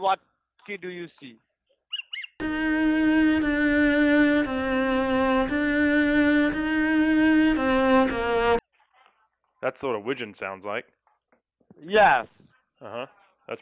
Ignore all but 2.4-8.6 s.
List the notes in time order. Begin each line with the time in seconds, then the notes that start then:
2.40 D#4
3.42 D4
4.45 C4
5.48 D4
6.52 D#4
7.56 C4
8.09 A#3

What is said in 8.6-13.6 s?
That's what a widgeon sounds like. Yes. Uh huh. That's